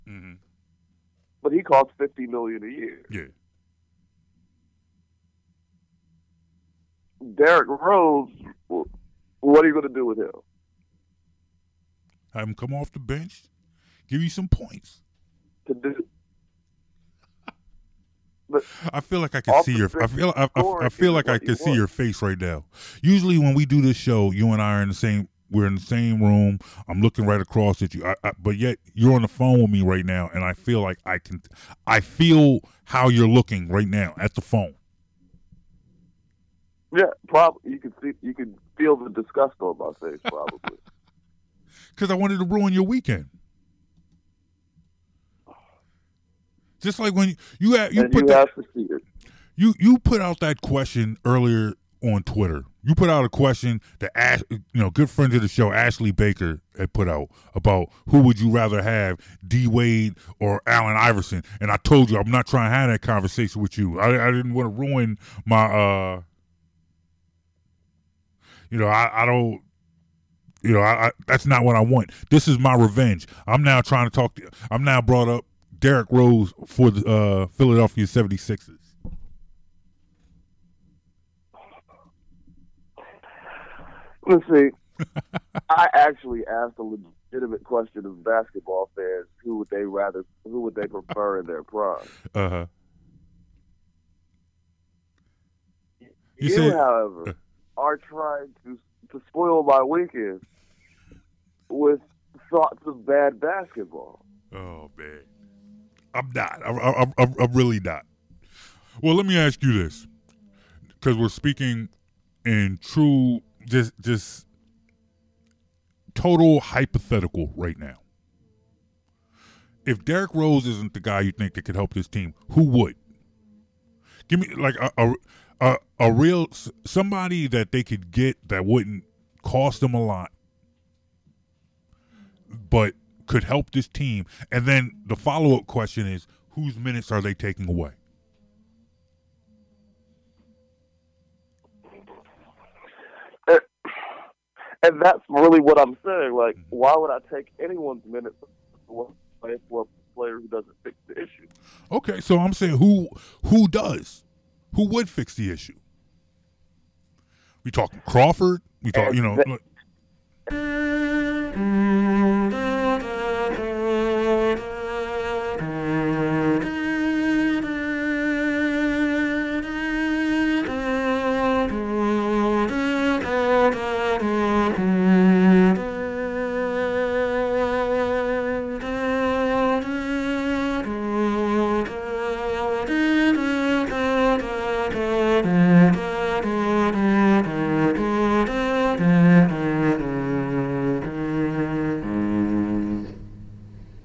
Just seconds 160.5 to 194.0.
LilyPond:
\new Staff \with { instrumentName = "cello" } { \time 4/4 \tempo 4 = 59 d'4 g4 c'8 ais8 a4 | ais4 dis4 dis'4 d'4~ | d'4 dis'4 c'4 gis4 | cis'8 b8 ais8 gis8 fis4 b4~ |
b2 c'4 cis'4 | gis4 ais4 dis'8 cis'8 c'8 ais8 | a8 f8 ais8 gis8 g8 dis8 gis8 c'8 | f8 dis8 cis4 dis4 gis,4 | }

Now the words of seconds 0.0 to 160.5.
hmm But he costs fifty million a year. Yeah. Derrick Rose, what are you going to do with him? Have him come off the bench. Give you some points. To do I feel like I can see your. I feel. I, I, I feel like I can see want. your face right now. Usually, when we do this show, you and I are in the same We're in the same room. I'm looking right across at you. I, I, but yet you're on the phone with me right now, and I feel like I can. I feel how you're looking right now at the phone. Yeah, probably you can see you can feel the disgust on my face, probably. Because I wanted to ruin your weekend. Just like when you you, you and put you that, you you put out that question earlier on Twitter. You put out a question that Ash, you know, good friend of the show Ashley Baker had put out about who would you rather have, D Wade or Allen Iverson. And I told you I'm not trying to have that conversation with you. I, I didn't want to ruin my uh you know, I, I don't you know, I, I that's not what I want. This is my revenge. I'm now trying to talk to I'm now brought up Derrick Rose for the uh Philadelphia 76ers. Let's see. I actually asked a legitimate question of basketball fans: Who would they rather? Who would they prefer in their prime? Uh-huh. You You, said- however, are trying to to spoil my weekend with thoughts of bad basketball. Oh man, I'm not. I'm, I'm, I'm, I'm really not. Well, let me ask you this, because we're speaking in true, just just total hypothetical right now. If Derrick Rose isn't the guy you think that could help this team, who would? Give me like a a a, a real somebody that they could get that wouldn't cost them a lot, but could help this team. And then the follow up question is, whose minutes are they taking away? And that's really what I'm saying. Like, mm-hmm. why would I take anyone's minutes away for a player who doesn't fix the issue? Okay, so I'm saying who who does? Who would fix the issue? We talking Crawford? We talk, And you know, that-